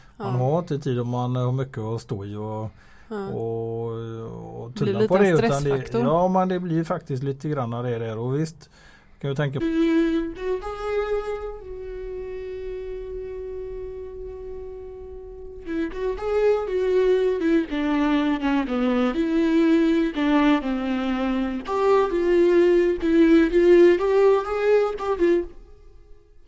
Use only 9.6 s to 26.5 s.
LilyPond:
\new Staff \with { instrumentName = "viola" } { \time 4/4 \tempo 4 = 121 e'4. fis'8 gis'2 | fis'1~ | fis'1~ | fis'16 e'8 fis'8 gis'4 fis'4. e'16~ |
e'16 d'4. cis'8 b4 e'8.~ | e'4~ e'16 d'4 c'4.~ c'16~ | c'16 g'4 f'4.~ f'16 e'4 | f'4 g'4 gis'4 g'8 f'8 | }